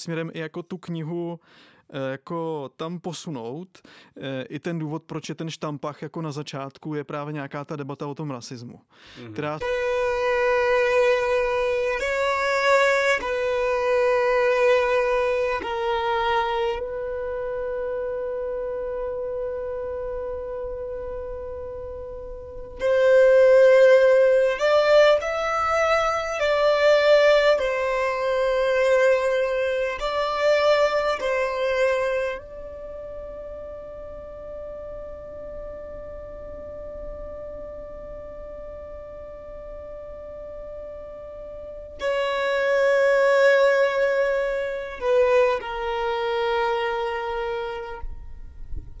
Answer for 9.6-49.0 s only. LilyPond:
\new Staff \with { instrumentName = "violin" } { \time 4/4 \tempo 4 = 50 b'2 cis''4 b'4~ | b'4 ais'4 b'2~ | b'2. c''4~ | c''8 d''8 e''4 d''4 c''4~ |
c''4 d''4 c''4 d''4~ | d''1~ | d''2. cis''4~ | cis''4. b'8 ais'2 | }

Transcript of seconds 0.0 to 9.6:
směrem i jako tu knihu Eh, jako tam posunout. Eh, I ten důvod, proč je ten štampach jako na začátku, je právě nějaká ta debata o tom rasismu, mm-hmm. která